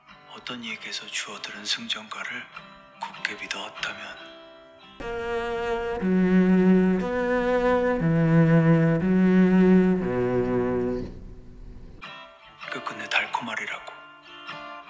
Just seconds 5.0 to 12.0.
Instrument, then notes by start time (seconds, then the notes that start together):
cello
5.00 A#3
6.00 F#3
7.00 B3
8.00 E3
9.01 F#3
10.00 B2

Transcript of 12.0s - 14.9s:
끝끝내 달콤하리라고.